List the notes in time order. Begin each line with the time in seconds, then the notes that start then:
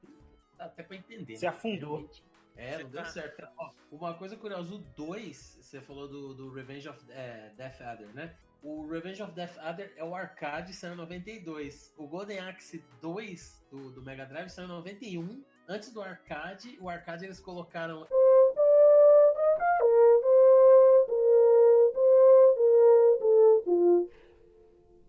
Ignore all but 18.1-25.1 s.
18.10 C5
18.56 D5
19.35 D#5
19.59 F5
19.80 A#4
20.22 C5
21.08 A#4
21.94 C5
22.56 A#4
23.20 A4
23.66 F4